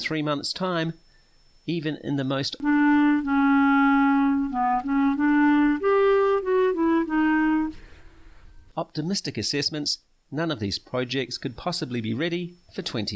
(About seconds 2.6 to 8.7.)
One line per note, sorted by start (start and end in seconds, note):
2.60 3.22 D4
3.22 4.49 C#4
4.49 4.81 B3
4.83 5.15 C#4
5.15 5.79 D4
5.79 6.42 G4
6.42 6.73 F#4
6.73 7.05 E4
7.05 7.69 D#4